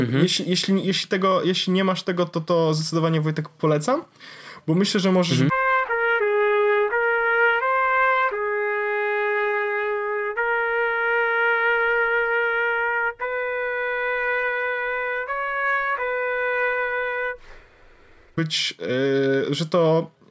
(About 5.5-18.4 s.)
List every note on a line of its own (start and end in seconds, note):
5.50 5.85 C5
5.89 6.20 A#4
6.20 6.90 G#4
6.91 7.61 A#4
7.61 8.30 C5
8.31 10.36 G#4
10.36 13.15 A#4
13.20 15.27 B4
15.27 15.97 C#5
15.98 17.37 B4